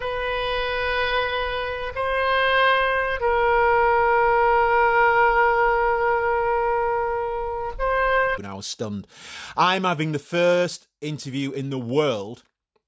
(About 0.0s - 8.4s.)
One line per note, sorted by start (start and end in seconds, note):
0.00 1.92 B4
1.95 3.20 C5
3.20 7.72 A#4
7.78 8.38 C5